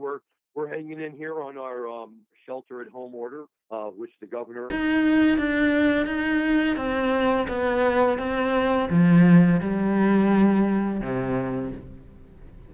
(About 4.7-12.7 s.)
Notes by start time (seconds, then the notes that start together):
4.70 D#4
5.37 D4
6.05 D#4
6.76 C4
7.48 B3
8.18 C4
8.89 F3
9.60 G3
11.00 C3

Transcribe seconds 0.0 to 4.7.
We're we're hanging in here on our um, shelter at home order, uh, which the governor